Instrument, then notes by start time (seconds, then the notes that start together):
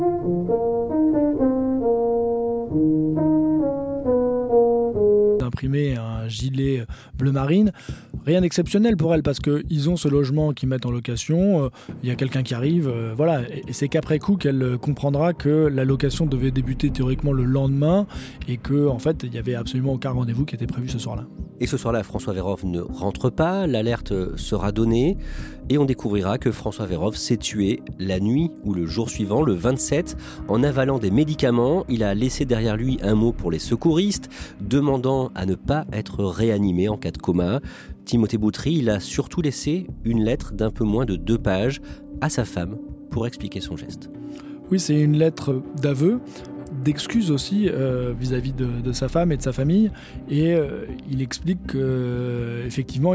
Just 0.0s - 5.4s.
tuba
0.00 F4
0.23 F3
0.48 A#3
0.90 D#4
1.13 D4
1.39 C4
1.80 A#3
2.70 D#3
3.16 D#4
3.59 C#4
4.04 B3
4.49 A#3
4.94 G#3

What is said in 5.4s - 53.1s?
imprimée et un gilet bleu marine. Rien d'exceptionnel pour elle parce qu'ils ont ce logement qu'ils mettent en location, euh, il y a quelqu'un qui arrive, euh, voilà. Et c'est qu'après coup qu'elle comprendra que la location devait débuter théoriquement le lendemain et que en fait il n'y avait absolument aucun rendez-vous qui était prévu ce soir-là. Et ce soir-là, François Vérov ne rentre pas, l'alerte sera donnée et on découvrira que François Vérov s'est tué la nuit ou le jour suivant, le 27, en avalant des médicaments. Il a laissé derrière lui un mot pour les secouristes, demandant à ne pas être réanimé en cas de coma. Timothée Boutry, il a surtout laissé une lettre d'un peu moins de deux pages à sa femme pour expliquer son geste. Oui, c'est une lettre d'aveu d'excuses aussi euh, vis-à-vis de, sa femme et de sa famille. Et euh, il explique qu'effectivement,